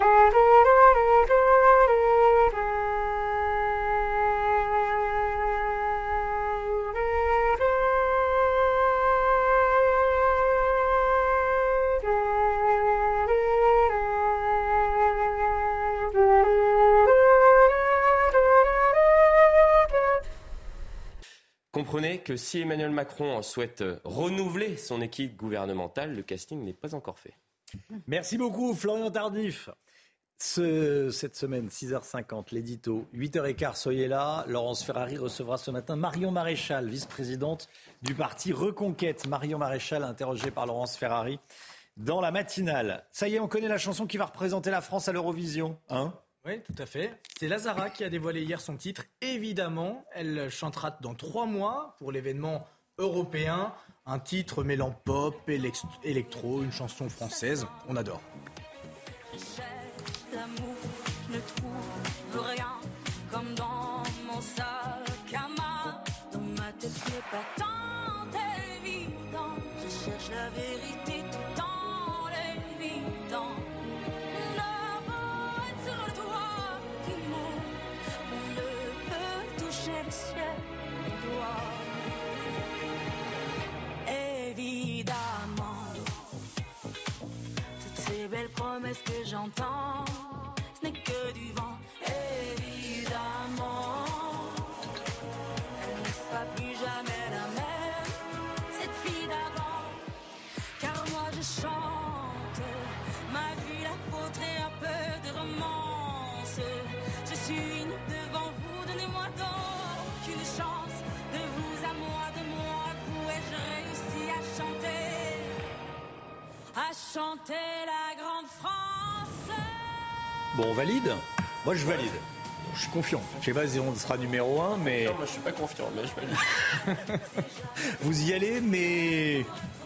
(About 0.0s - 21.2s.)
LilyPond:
\new Staff \with { instrumentName = "flute" } { \time 4/4 \tempo 4 = 95 gis'8 ais'8 c''8 ais'8 c''4 ais'4 | gis'1~ | gis'2. ais'4 | c''1~ |
c''2. gis'4~ | gis'4 ais'4 gis'2~ | gis'4. g'8 gis'4 c''4 | cis''4 c''8 cis''8 dis''4. cis''8 | }